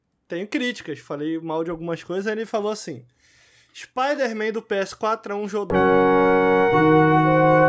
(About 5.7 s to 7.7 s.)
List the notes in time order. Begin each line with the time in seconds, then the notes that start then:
5.70 F#3 C#4 A#4 F#5
6.72 D#3 F#4
7.24 C5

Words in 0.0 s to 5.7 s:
tenho críticas. Falei mal de algumas coisas, aí ele falou assim. Spider-Man do PS4 é um